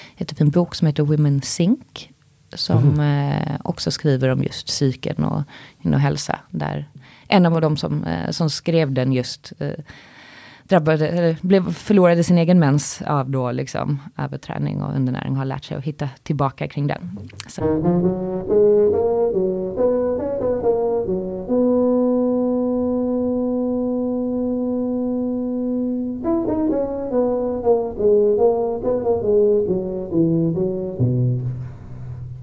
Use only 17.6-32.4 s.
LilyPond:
\new Staff \with { instrumentName = "tuba" } { \time 4/4 \tempo 4 = 139 dis8 f8 fis4 gis4 ais4 | fis4 b4 cis'8 b8 ais4 | fis4 b2.~ | b1~ |
b1 | e'8 dis'8 cis'4 b4~ b16 ais8. | gis4 ais4 b8 ais8 gis4 | fis4 e4 fis4 b,4 | }